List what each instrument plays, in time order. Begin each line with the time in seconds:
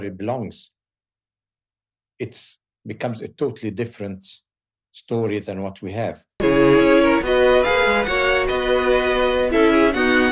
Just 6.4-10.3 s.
6.40 cello C#3, viola E4, violin G#4 C#5
6.79 cello C#4
7.02 violin A#4
7.21 cello B3, viola F#4, violin B4 D#5
7.63 cello A#3, viola G#4, violin F5
7.85 cello G#3
8.04 cello A#3, viola F#4, violin C#5 F#5
8.46 cello B3, violin B4 D#5
9.50 cello C#4, viola E4, violin A4 E5
9.72 violin G#4
9.93 viola B3, cello D#4, violin F#4 F#5